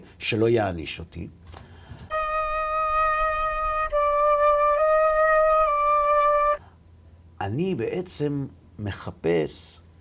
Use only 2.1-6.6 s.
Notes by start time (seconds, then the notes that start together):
2.10 D#5
3.91 D5
4.77 D#5
5.66 D5